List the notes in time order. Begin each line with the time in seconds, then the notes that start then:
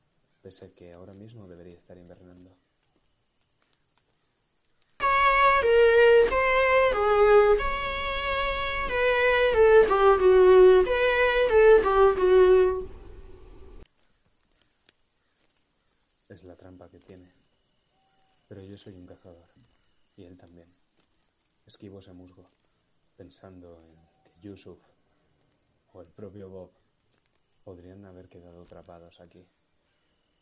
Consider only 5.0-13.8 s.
5.00 C#5
5.62 A#4
6.30 C5
6.92 G#4
7.58 C#5
8.89 B4
9.54 A4
9.88 G4
10.19 F#4
10.85 B4
11.49 A4
11.83 G4
12.16 F#4